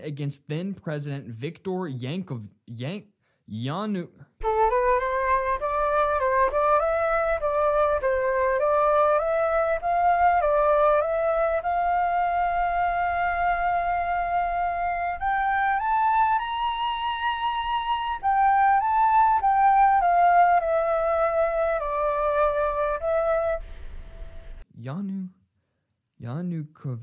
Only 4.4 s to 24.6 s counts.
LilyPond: \new Staff \with { instrumentName = "flute" } { \time 4/4 \tempo 4 = 100 a'8 b'8 c''4 d''4 c''8 d''8 | e''4 d''4 c''4 d''4 | e''4 f''4 d''4 e''4 | f''1~ |
f''2 g''4 a''4 | ais''2. g''4 | a''4 g''4 f''4 e''4~ | e''4 d''2 e''4 | }